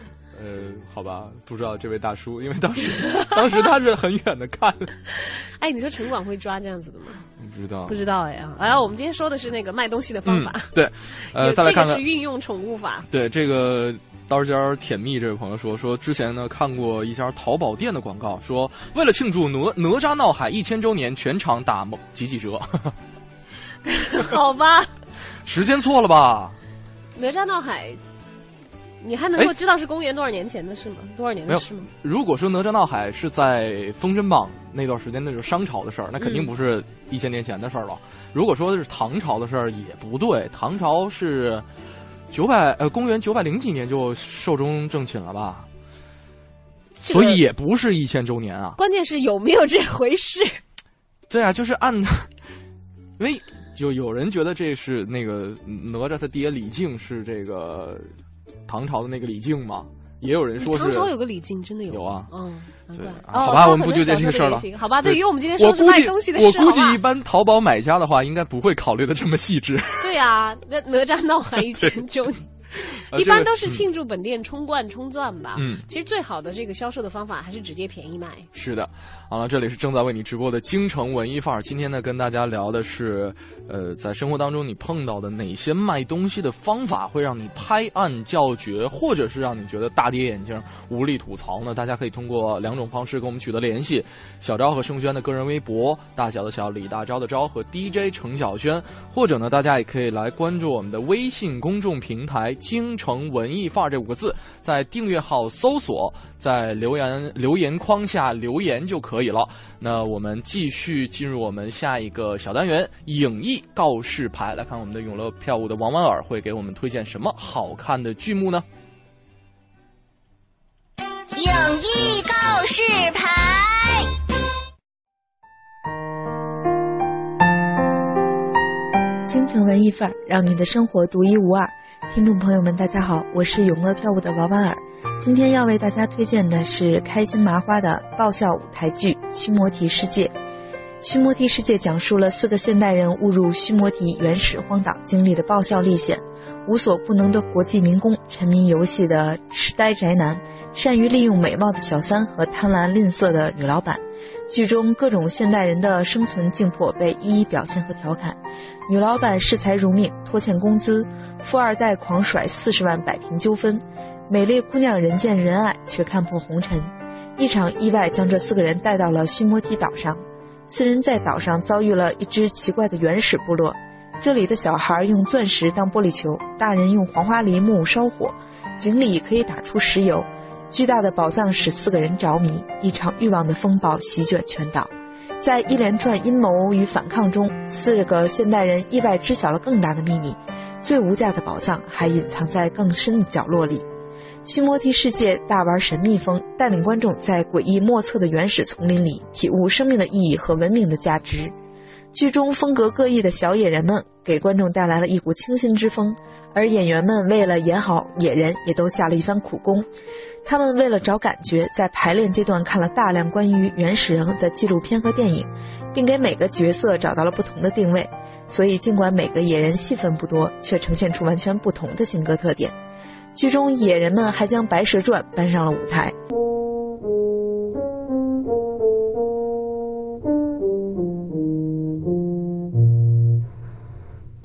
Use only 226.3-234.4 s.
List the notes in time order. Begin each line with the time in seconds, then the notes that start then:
226.30 A#3
227.02 G#3
227.74 C#4
228.08 C4
228.47 A#3
228.78 A3
229.14 A#3
230.24 D4
230.60 G3
230.96 F3
231.29 D#3
232.05 F3
232.73 A#2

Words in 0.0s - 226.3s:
呃，好吧，不知道这位大叔，因为当时当时他是很远的看，哎，你说城管会抓这样子的吗？不知道不知道哎啊！哎，我们今天说的是那个卖东西的方法。嗯、对，呃，再来看看这个是运用宠物法。对这个刀尖儿甜蜜这位朋友说说之前呢看过一家淘宝店的广告，说为了庆祝哪哪吒闹海一千周年，全场打几几折。好吧，时间错了吧？哪吒闹海，你还能够知道是公元多少年前的事吗？多少年的事吗？如果说哪吒闹海是在《封神榜》那段时间，那就是商朝的事儿，那肯定不是一千年前的事儿了。如果说是唐朝的事儿，也不对，唐朝是九百呃公元九百零几年就寿终正寝了吧？这个所以也不是一千周年啊。关键是有没有这回事？对啊，就是按，因为就有人觉得这是那个哪吒他爹李靖是这个唐朝的那个李靖嘛，也有人说是唐朝有个李靖，真的有有啊，嗯，对好吧，哦我们不纠结这个事儿了。好吧，对于我们今天说是卖东西的事，我估计一般淘宝买家的话，应该不会考虑的这么细致。对啊，那哪吒闹海一千周年。呃一般都是庆祝本店冲冠冲钻吧。嗯其实最好的这个销售的方法还是直接便宜卖。是的，好了，这里是正在为你直播的京城文艺范儿。今天呢，跟大家聊的是，呃，在生活当中你碰到的哪些卖东西的方法会让你拍案叫绝，或者是让你觉得大跌眼镜、无力吐槽呢？大家可以通过两种方式跟我们取得联系：小昭和盛轩的个人微博，大小的小李大钊的昭和 DJ 程小轩，或者呢，大家也可以来关注我们的微信公众平台“京城文艺范儿”这五个字，在订阅号搜索，在留言留言框下留言就可以了。那我们继续进入我们下一个小单元——影艺告示牌，来看我们的永乐票务的王婉尔会给我们推荐什么好看的剧目呢？影艺告示牌。京城文艺范儿，让你的生活独一无二。听众朋友们，大家好，我是永乐票务的王婉尔。今天要为大家推荐的是开心麻花的爆笑舞台剧《须摩提世界》。《须摩提世界》讲述了四个现代人误入须摩提原始荒岛经历的爆笑历险，无所不能的国际民工，沉迷游戏的痴呆宅男，善于利用美貌的小三和贪婪吝啬的女老板。剧中各种现代人的生存境迫被一一表现和调侃。女老板视财如命，拖欠工资；富二代狂甩四十万摆平纠纷；美丽姑娘人见人爱，却看破红尘。一场意外将这四个人带到了须摩提岛上。四人在岛上遭遇了一支奇怪的原始部落，这里的小孩用钻石当玻璃球，大人用黄花梨木烧火，井里可以打出石油。巨大的宝藏使四个人着迷，一场欲望的风暴席卷全岛。在一连串阴谋与反抗中，四个现代人意外知晓了更大的秘密：最无价的宝藏还隐藏在更深的角落里。须摩提世界大玩神秘风，带领观众在诡异莫测的原始丛林里体悟生命的意义和文明的价值。剧中风格各异的小野人们给观众带来了一股清新之风，而演员们为了演好野人，也都下了一番苦功。他们为了找感觉，在排练阶段看了大量关于原始人的纪录片和电影，并给每个角色找到了不同的定位。所以，尽管每个野人戏份不多，却呈现出完全不同的性格特点。剧中野人们还将《白蛇传》搬上了舞台，